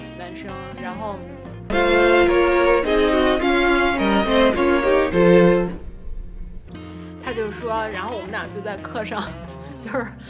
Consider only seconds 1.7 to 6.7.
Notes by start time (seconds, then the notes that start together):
1.70 A3 F4 C5 F5
2.26 A#3 A#4 C#5
2.83 C4 D#4 G#4 D#5
3.13 F#4
3.39 C#4 F4 F5
3.97 G3 A#4 D#5
4.24 A3 C4 C5
4.53 A#3 C#4 F4 C#5
4.83 D#4 G4
5.11 F3 F4 A4 C5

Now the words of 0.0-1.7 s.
男生，然后